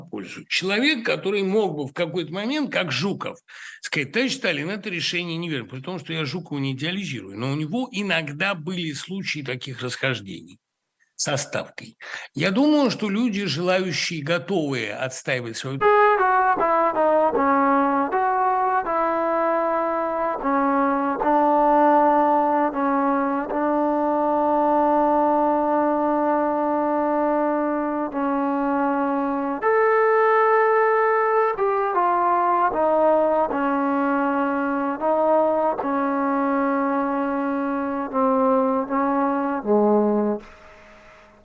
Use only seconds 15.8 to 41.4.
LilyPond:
\new Staff \with { instrumentName = "trombone" } { \time 4/4 \tempo 4 = 78 gis'8 fis'8 e'8 dis'8 cis'4 fis'4 | e'2 cis'4 d'4~ | d'4 cis'4 d'2~ | d'1 |
cis'2 a'2~ | a'8 g'8 f'4 dis'4 cis'4~ | cis'4 dis'4 cis'2~ | cis'4 c'4 cis'4 gis4 | }